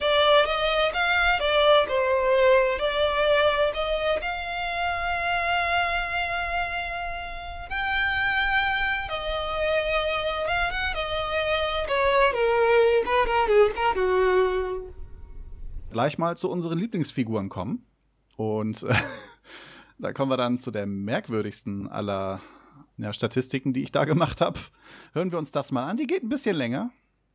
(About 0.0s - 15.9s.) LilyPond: \new Staff \with { instrumentName = "violin" } { \time 4/4 \tempo 4 = 129 d''4 dis''4 f''4 d''4 | c''2 d''2 | dis''4 f''2.~ | f''1~ |
f''8 g''2. dis''8~ | dis''2~ dis''8 f''8 fis''8 dis''8~ | dis''4. cis''4 ais'4. | b'8 ais'8 gis'8 ais'8 fis'2 | }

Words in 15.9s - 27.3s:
gleich mal zu unseren Lieblingsfiguren kommen. Und äh, da kommen wir dann zu der merkwürdigsten aller ja, Statistiken, die ich da gemacht habe. Hören wir uns das mal an. Die geht ein bisschen länger.